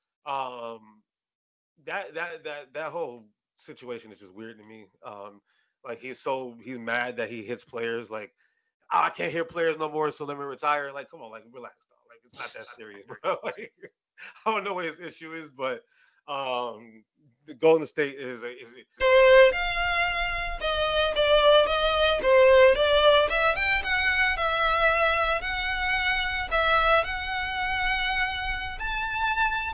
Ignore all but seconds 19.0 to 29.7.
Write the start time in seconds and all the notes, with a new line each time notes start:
19.00 C5
19.52 F5
20.60 D#5
21.15 D5
21.66 D#5
22.22 C5
22.75 D5
23.29 E5
23.55 G5
23.83 F#5
24.36 E5
25.41 F#5
26.51 E5
27.04 F#5
28.79 A5